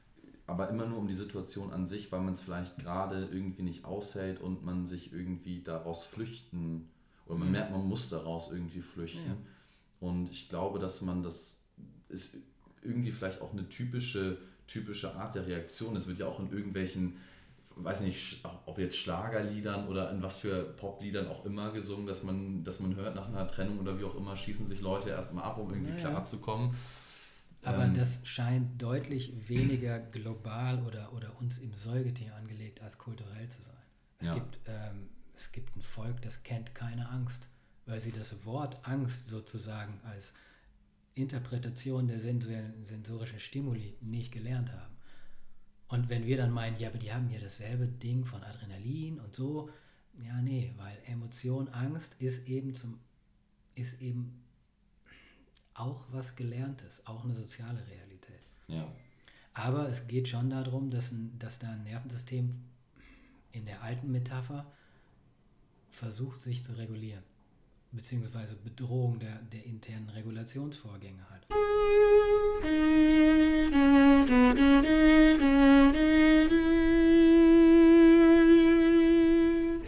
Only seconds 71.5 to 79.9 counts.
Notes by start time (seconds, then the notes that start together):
71.51 G#4
72.63 D#4
73.71 C#4
74.28 B3
74.56 C#4
74.83 D#4
75.39 C#4
75.93 D#4
76.48 E4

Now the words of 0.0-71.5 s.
aber immer nur um die Situation an sich, weil man es vielleicht gerade irgendwie nicht aushält und man sich irgendwie daraus flüchten, oder man merkt, man muss daraus irgendwie flüchten. Ja. Und ich glaube, dass man das ist irgendwie vielleicht auch eine typische, typische Art der Reaktion. Es wird ja auch in irgendwelchen, weiß nicht, ob jetzt Schlagerliedern oder in was für Popliedern auch immer gesungen, dass man, dass man hört nach einer Trennung oder wie auch immer, schießen sich Leute erstmal ab, um irgendwie Naja. klarzukommen. Aber Ähm, das scheint deutlich weniger global oder, oder uns im Säugetier angelegt als kulturell zu sein. Es, Ja. gibt, ähm, es gibt ein Volk, das kennt keine Angst, weil sie das Wort Angst sozusagen als Interpretation der sensorischen Stimuli nicht gelernt haben. Und wenn wir dann meinen, ja, aber die haben ja dasselbe Ding von Adrenalin und so, ja, nee, weil Emotion, Angst ist eben zum, ist eben auch was Gelerntes, auch eine soziale Realität. ja. Aber es geht schon darum, dass, ein, dass da ein Nervensystem in der alten Metapher versucht, sich zu regulieren. Beziehungsweise Bedrohung der, der internen Regulationsvorgänge halt.